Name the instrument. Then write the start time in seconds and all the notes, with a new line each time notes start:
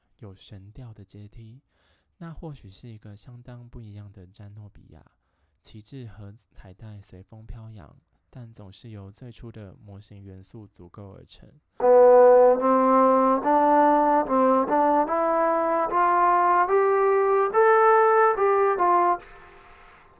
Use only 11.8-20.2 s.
trombone
11.80 B3
12.59 C4
13.43 D4
14.26 C4
14.68 D4
15.07 E4
15.89 F4
16.68 G4
17.53 A4
18.36 G4
18.78 F4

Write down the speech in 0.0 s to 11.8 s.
有悬吊的阶梯。那或许是一个相当不一样的詹诺比亚，旗帜和彩带随风飘扬，但总是由最初的模型元素组构而成。